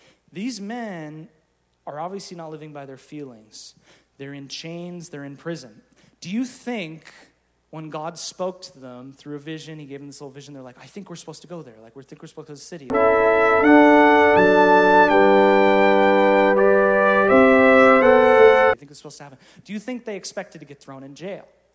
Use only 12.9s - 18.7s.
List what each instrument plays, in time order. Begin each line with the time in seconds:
12.90 tuba C#4, trombone E4, horn A4, trumpet E5
13.61 tuba D4, trombone D4, trumpet F#5
14.36 tuba F#3, trumpet A5
15.09 tuba G3, horn B4, trumpet G5
16.56 trombone G4, trumpet D5
17.28 tuba C4, horn C5, trumpet E5
18.00 tuba B3, trombone A4, trumpet F#5
18.36 tuba A3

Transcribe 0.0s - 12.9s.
These men are obviously not living by their feelings. They're in chains, they're in prison. Do you think when God spoke to them through a vision, He gave them this little vision, they're like, I think we're supposed to go there. Like, we think we're supposed to go to the city.